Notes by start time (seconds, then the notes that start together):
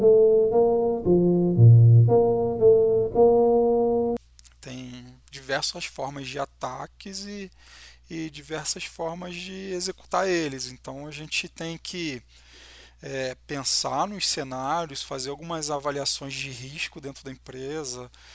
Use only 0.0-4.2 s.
0.00 A3
0.51 A#3
1.05 F3
1.56 A#2
2.08 A#3
2.59 A3
3.14 A#3